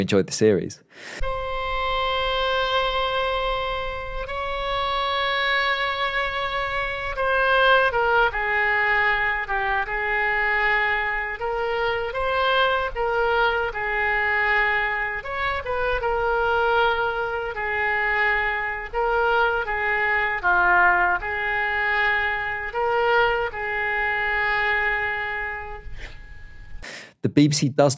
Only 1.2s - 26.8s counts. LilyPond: \new Staff \with { instrumentName = "oboe" } { \time 4/4 \tempo 4 = 78 c''1 | cis''2.~ cis''8. c''16~ | c''8. ais'8 gis'4. g'8 gis'8.~ | gis'4~ gis'16 ais'4 c''4 ais'8.~ |
ais'16 gis'2 cis''8 b'8 ais'8.~ | ais'4~ ais'16 gis'4.~ gis'16 ais'4 | gis'4 f'4 gis'2 | ais'4 gis'2. | }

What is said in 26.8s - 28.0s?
The BBC does